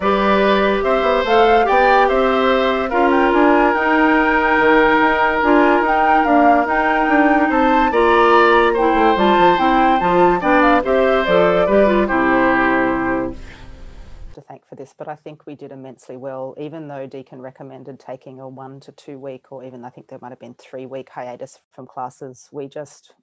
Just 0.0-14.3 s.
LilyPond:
<<
  \new Staff \with { instrumentName = "flute" } { \time 4/4 \tempo 4 = 144 d''2 e''4 f''4 | g''4 e''2 f''8 g''8 | gis''4 g''2.~ | g''4 gis''4 g''4 f''4 |
g''2 a''4 ais''4~ | ais''4 g''4 a''4 g''4 | a''4 g''8 f''8 e''4 d''4~ | d''4 c''2. | }
  \new Staff \with { instrumentName = "oboe" } { \time 4/4 b'2 c''2 | d''4 c''2 ais'4~ | ais'1~ | ais'1~ |
ais'2 c''4 d''4~ | d''4 c''2.~ | c''4 d''4 c''2 | b'4 g'2. | }
  \new Staff \with { instrumentName = "clarinet" } { \time 4/4 g'2. a'4 | g'2. f'4~ | f'4 dis'2.~ | dis'4 f'4 dis'4 ais4 |
dis'2. f'4~ | f'4 e'4 f'4 e'4 | f'4 d'4 g'4 a'4 | g'8 f'8 e'2. | }
  \new Staff \with { instrumentName = "bassoon" } { \time 4/4 g2 c'8 b8 a4 | b4 c'2 cis'4 | d'4 dis'2 dis4 | dis'4 d'4 dis'4 d'4 |
dis'4 d'4 c'4 ais4~ | ais4. a8 g8 f8 c'4 | f4 b4 c'4 f4 | g4 c2. | }
>>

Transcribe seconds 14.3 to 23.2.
to thank for this, but I think we did immensely well, even though Deakin recommended taking a one to two week, or even I think there might have been three week hiatus from classes. We just